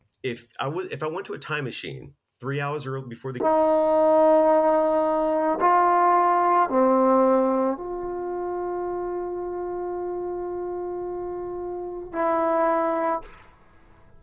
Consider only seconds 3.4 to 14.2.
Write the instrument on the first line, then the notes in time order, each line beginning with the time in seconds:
trombone
3.40 D#4
5.60 F4
6.69 C4
7.76 F4
12.12 E4